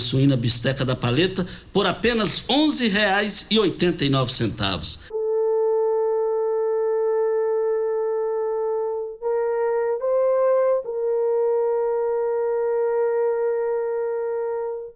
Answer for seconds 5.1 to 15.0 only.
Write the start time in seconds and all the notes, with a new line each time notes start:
5.10 A4
9.21 A#4
10.00 C5
10.84 A#4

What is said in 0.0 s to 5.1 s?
suína bisteca da paleta por apenas R$ 11,89.